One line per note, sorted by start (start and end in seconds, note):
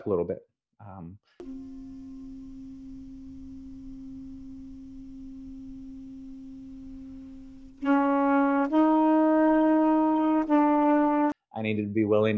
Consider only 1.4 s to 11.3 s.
1.40 7.79 C4
7.79 8.67 C#4
8.68 10.44 D#4
10.45 11.32 D4